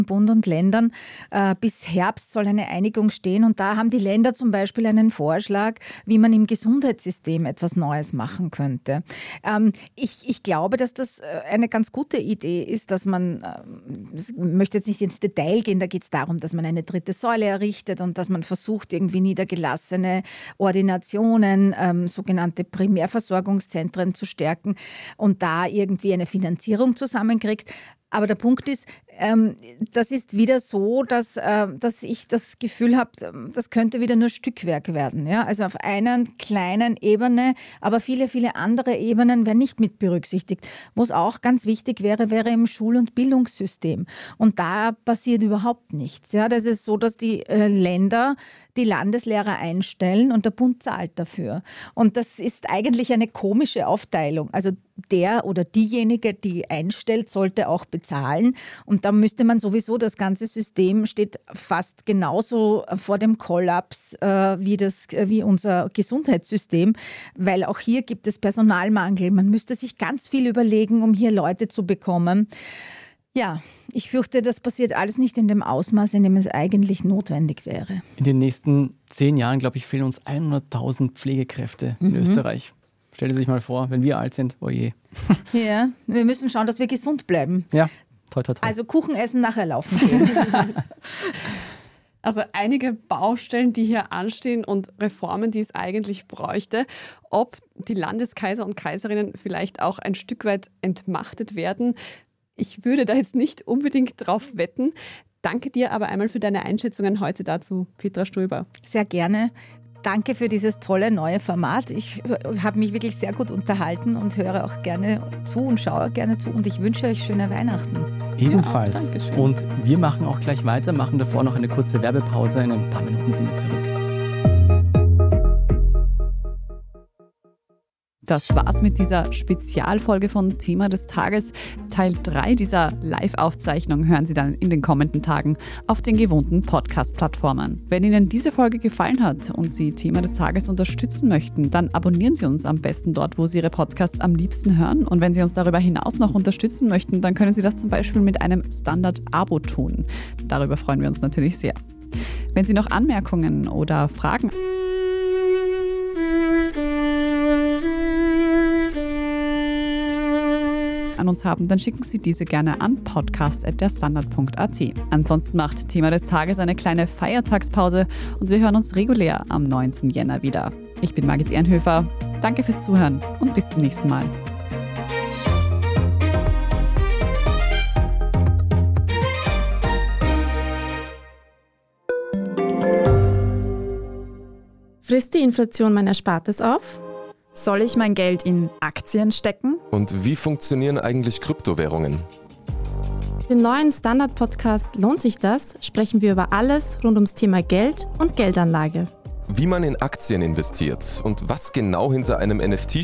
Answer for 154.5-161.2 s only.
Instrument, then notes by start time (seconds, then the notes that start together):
viola
154.52 F#4
156.15 E4
156.75 D4
157.81 E4
158.93 D4